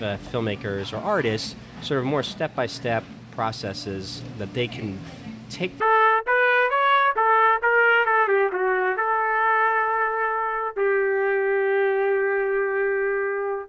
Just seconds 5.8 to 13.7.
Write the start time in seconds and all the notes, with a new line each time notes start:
5.80 A4
6.26 B4
6.69 C#5
7.16 A4
7.62 A#4
8.05 A4
8.28 G4
8.52 F#4
8.97 A4
10.76 G4